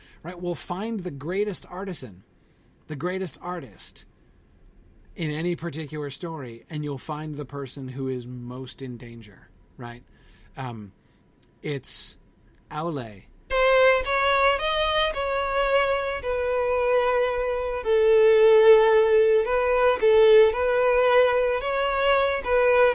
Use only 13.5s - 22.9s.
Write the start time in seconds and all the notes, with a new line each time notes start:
13.50 C5
14.05 C#5
14.58 D#5
15.14 C#5
16.22 B4
17.83 A4
19.45 B4
20.00 A4
20.53 B4
21.60 C#5
22.44 B4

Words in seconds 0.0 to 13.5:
right? We'll find the greatest artisan the greatest artist in any particular story, and you'll find the person who is most in danger, right? Um, it's Aule